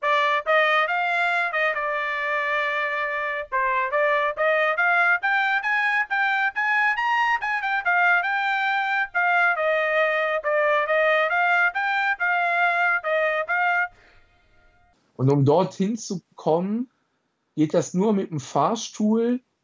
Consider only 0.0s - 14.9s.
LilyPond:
\new Staff \with { instrumentName = "trumpet" } { \time 4/4 \tempo 4 = 138 d''4 dis''4 f''4. dis''8 | d''1 | c''4 d''4 dis''4 f''4 | g''4 gis''4 g''4 gis''4 |
ais''4 gis''8 g''8 f''4 g''4~ | g''4 f''4 dis''2 | d''4 dis''4 f''4 g''4 | f''2 dis''4 f''4 | }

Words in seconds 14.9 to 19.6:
Und um dorthin zu kommen, geht das nur mit dem Fahrstuhl,